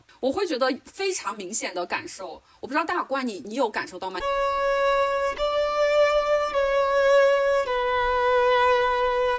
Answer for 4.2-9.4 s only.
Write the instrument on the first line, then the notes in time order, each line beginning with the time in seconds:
violin
4.20 C#5
5.37 D5
6.52 C#5
7.66 B4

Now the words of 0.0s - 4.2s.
我会觉得非常明显的感受。我不知道大怪你，你有感受到吗？